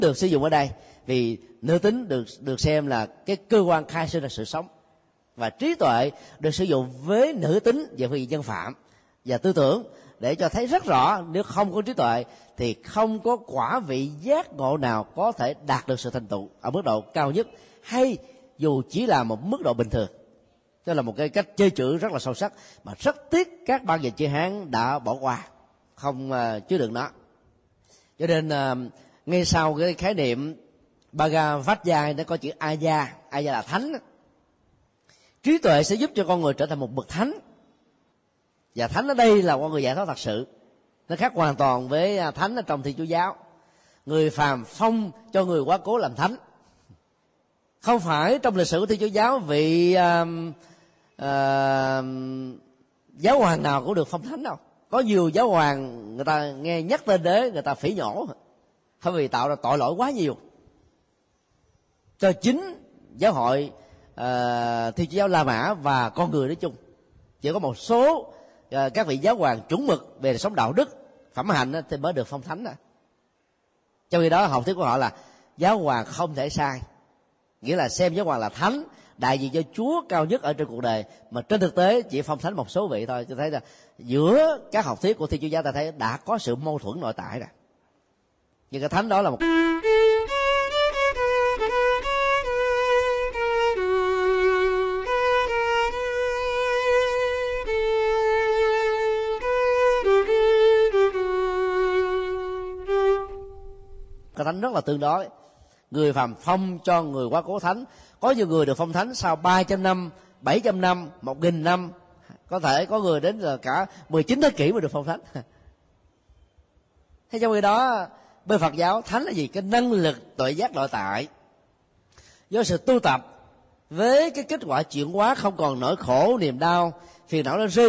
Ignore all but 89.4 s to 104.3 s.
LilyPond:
\new Staff \with { instrumentName = "violin" } { \time 4/4 \tempo 4 = 138 e'4 a'4 cis''4 d''8 cis''8 | b'4 a'16 b'8. cis''4 b'4~ | b'4 ais'4 fis'2~ | fis'4 b'4 ais'4 b'4~ |
b'2. a'4~ | a'2. b'4~ | b'8 g'8 a'4. g'8 fis'4~ | fis'2. g'4 | }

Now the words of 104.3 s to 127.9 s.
cái thánh rất là tương đối. Người phàm phong cho người quá cố thánh. Có nhiều người được phong thánh sau 300 năm 700 năm, một nghìn năm có thể có người đến là cả 19 thế kỷ mới được phong thánh. Thế trong khi đó bên phật giáo thánh là gì? Cái năng lực tội giác nội tại. Do sự tu tập với cái kết quả chuyển hóa không còn nỗi khổ niềm đau phiền não nó rơi